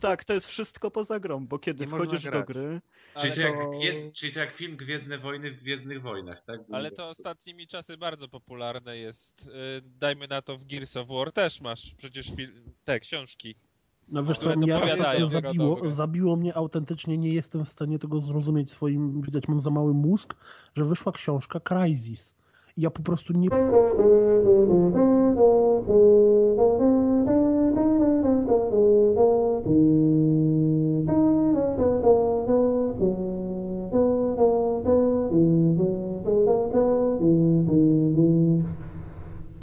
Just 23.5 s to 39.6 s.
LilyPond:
\new Staff \with { instrumentName = "tuba" } { \time 4/4 \tempo 4 = 127 c'8 ais8 gis4 g8 f8 c'4 | ais4 gis4. ais8 c'4 | d'4 dis'8 d'8 c'8 ais8 gis4 | ais4 dis2. |
dis'4 cis'8 b8 ais4 b4 | fis2 b4 ais4 | b4 e4 fis4 gis8 ais8 | b4 e4 dis4 e4 | }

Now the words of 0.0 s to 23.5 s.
tak, to jest wszystko poza grą, bo kiedy Nie wchodzisz do gry, Czyli to, jak to- Gwiezdz, czyli to jak film Gwiezdne Wojny w Gwiezdnych Wojnach, tak? Ale to ostatnimi czasy bardzo popularne jest. Y, Dajmy na to w Gears of War też masz przecież te książki. No wiesz co, dopowiadają. zabiło, zabiło mnie autentycznie, nie jestem w stanie tego zrozumieć swoim, widać mam za mały mózg, że wyszła książka Crysis. Ja po prostu nie